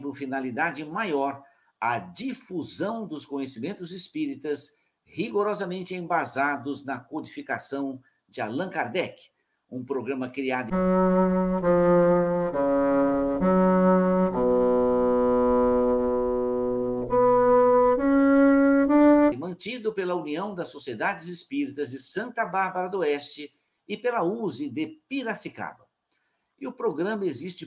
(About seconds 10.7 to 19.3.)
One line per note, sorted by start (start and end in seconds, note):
10.70 11.61 F#3
11.61 12.52 F3
12.52 13.40 C#3
13.40 14.31 F#3
14.32 17.04 B2
17.09 17.96 B3
17.96 18.87 C#4
18.87 19.32 D4